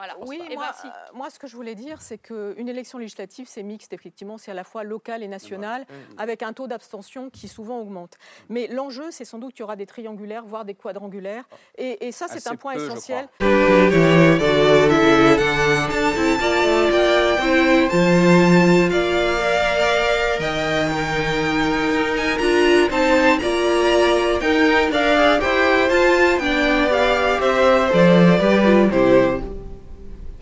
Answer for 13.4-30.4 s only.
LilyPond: <<
  \new Staff \with { instrumentName = "violin" } { \time 4/4 \tempo 4 = 120 b'4 cis''4 d''4 e''4 | fis''4 a''2 g''4~ | g''4 a''2 f''4~ | f''2 g''2~ |
g''4. gis''8 ais''4 a''4 | ais''2 g''4 f''4 | g''4 a''4 g''4 f''4 | e''4 d''2 c''4 | }
  \new Staff \with { instrumentName = "violin" } { \time 4/4 g'2 a'2~ | a'2 d''2 | c''2. d''4~ | d''2 dis''4 ais'4~ |
ais'2. c''4 | d''2 ais'4 d''4 | c''2 d''2 | c''2 b'4 g'4 | }
  \new Staff \with { instrumentName = "viola" } { \time 4/4 d'4 e'4 fis'4 e'4 | d'4. e'8 f'2 | e'4 f'2. | ais'2. dis'4~ |
dis'2 f'4 dis'4 | f'2 dis'4 ais'8 gis'8 | g'4 f'4 d'4 g'4~ | g'4 a'4 g'8 f'8 e'4 | }
  \new Staff \with { instrumentName = "cello" } { \time 4/4 g8 fis8 e4 d4~ d16 cis8. | d4 d'8 c'8 ais8 a8 ais4 | c'4 f2 ais4~ | ais2 dis2~ |
dis4 dis'4 d'4 c'4 | ais2 dis'4 d'4 | e'4 f'4 b2 | c'4 f4 g4 c4 | }
>>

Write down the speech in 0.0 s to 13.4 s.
Voilà. Oui, Et moi, voici. euh, moi, ce que je voulais dire, c'est qu'une élection législative, c'est mixte, effectivement, c'est à la fois local et national, avec un taux d'abstention qui souvent augmente. Mais l'enjeu, c'est sans doute qu'il y aura des triangulaires, voire des quadrangulaires. Et, et ça, c'est Assez un point peu, essentiel.